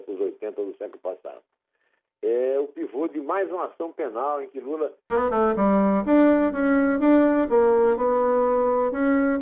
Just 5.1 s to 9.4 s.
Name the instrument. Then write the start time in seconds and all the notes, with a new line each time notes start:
bassoon
5.10 B3
5.30 A3
5.56 G3
6.05 D4
6.52 C#4
6.99 D4
7.49 A#3
7.96 B3
8.91 C#4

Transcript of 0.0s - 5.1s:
para os 80 do século passado. É o pivô de mais uma ação penal em que Lula